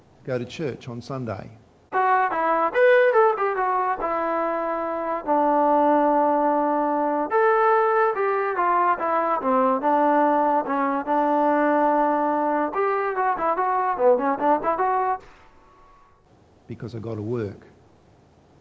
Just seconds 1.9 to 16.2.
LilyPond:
\new Staff \with { instrumentName = "trombone" } { \time 4/4 \tempo 4 = 144 fis'4 e'4 b'4 a'8 g'8 | fis'4 e'2. | d'1~ | d'4 a'2 g'4 |
f'4 e'4 c'4 d'4~ | d'4 cis'4 d'2~ | d'2 g'4 fis'8 e'8 | fis'4 b8 cis'8 d'8 e'8 fis'4 | }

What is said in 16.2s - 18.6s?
because I've got to work.